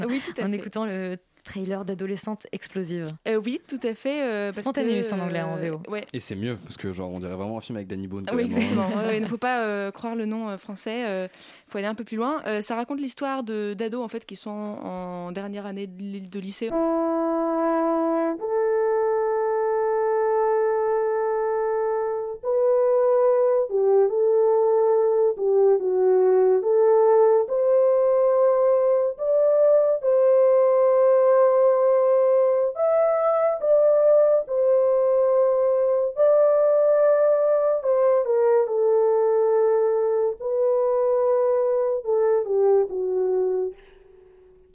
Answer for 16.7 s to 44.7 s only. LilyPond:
\new Staff \with { instrumentName = "horn" } { \time 4/4 \tempo 4 = 71 e'2 a'2~ | a'2~ a'8. b'4~ b'16~ | b'16 g'8 a'4. g'8 fis'4 a'16~ | a'8. c''2 d''4 c''16~ |
c''2. e''4 | d''4 c''2 d''4~ | d''4 c''8 ais'8 a'2 | b'2 a'8 g'8 fis'4 | }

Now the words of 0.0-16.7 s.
Oui, tout à en fait. écoutant le trailer d'adolescente explosive. Euh, oui, tout à fait. euh, Spontaneous en anglais, en euh, VO. Ouais. Et c'est mieux parce que genre on dirait vraiment un film avec Danny Boone. Ah oui, exactement. Il ne faut pas euh, croire le nom euh, français. Il faut aller un peu plus loin. Euh, ça raconte l'histoire d'ados en fait qui sont en dernière année de, lycée.